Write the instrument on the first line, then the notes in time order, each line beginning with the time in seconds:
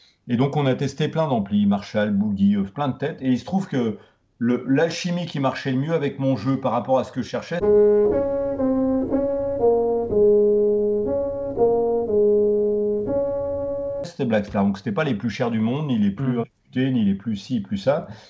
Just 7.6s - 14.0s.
tuba
7.60 G#3
8.10 C#4
8.57 C4
9.11 C#4
9.59 A#3
10.10 G#3
11.05 C#4
11.57 A#3
12.06 G#3
13.06 C#4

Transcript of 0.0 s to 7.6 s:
Et donc on a testé plein d'amplis, Marshall, Boogie, euh, plein de têtes, et il se trouve que l'alchimie qui marchait le mieux avec mon jeu par rapport à ce que je cherchais,